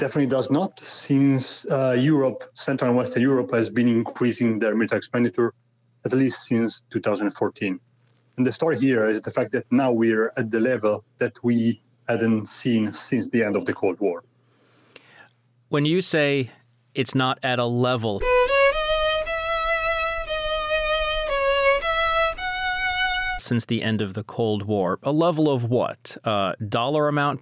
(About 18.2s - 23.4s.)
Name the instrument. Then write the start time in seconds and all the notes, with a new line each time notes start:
violin
18.22 B4
18.48 C#5
18.72 D#5
19.26 E5
20.26 D#5
21.28 C#5
21.81 E5
22.37 F#5